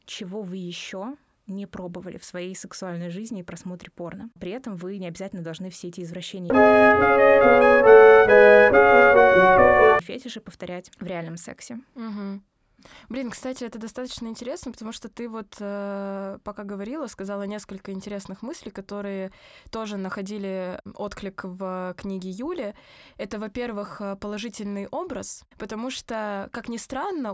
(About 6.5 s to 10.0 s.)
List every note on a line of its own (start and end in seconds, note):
6.50 6.93 C4
6.50 7.82 G#4
6.50 6.97 D#5
6.50 6.96 G#5
6.97 7.41 C#4
6.97 8.28 C#5
6.97 7.18 F5
7.18 7.39 D#5
7.40 7.85 B3
7.40 7.61 F5
7.61 7.82 G#5
7.82 8.25 A3
7.82 8.25 A4
7.82 8.28 F#5
8.25 8.69 G#3
8.25 8.70 B4
8.25 8.69 D#5
8.25 8.71 G#5
8.69 8.91 C#4
8.69 9.14 G#4
8.69 9.77 C#5
8.69 9.16 F5
8.91 9.12 B3
9.12 9.33 A#3
9.12 9.99 F#4
9.12 9.57 F#5
9.34 9.56 F#3
9.57 9.78 B3
9.57 9.99 D5
9.77 9.99 A3
9.77 9.87 B4
9.89 9.99 A4